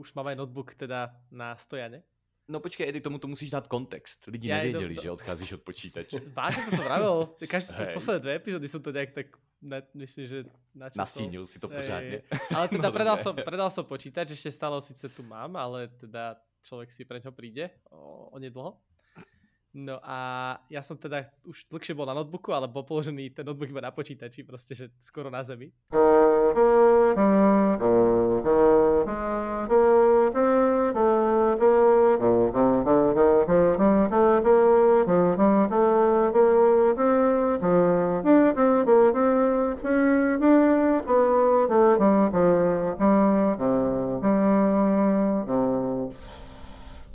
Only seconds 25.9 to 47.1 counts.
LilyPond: \new Staff \with { instrumentName = "bassoon" } { \time 4/4 \tempo 4 = 95 dis4 ais4 g4 ais,4 | dis4 gis4 ais4 c'4 | a4 ais4 ais,8 c8 d8 dis8 | f8 g8 a8 ais4 f8 g8 a8~ |
a8 ais4 c'4 f4 d'8 | c'8 ais8 c'4 cis'4 d'4 | b4 a8 g8 f4 g4 | c4 g2 c4 | }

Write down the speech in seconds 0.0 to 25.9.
Už mám aj notebook teda na stojane. No počkej, Edy, tomu to musíš dát kontext. Lidi ja nevěděli, to... že odcházíš od počítače. Vážne to som vravel. Každé, hey. posledné dve epizódy som to nejak tak, na, myslím, že načasol. Nastínil si to pořádne. Hey. Ale teda no, predal, som, predal som počítač, ešte stále síce tu mám, ale teda človek si pre ňo príde o, o nedlho. No a ja som teda už dlhšie bol na notebooku, ale bol položený ten notebook iba na počítači, proste, že skoro na zemi.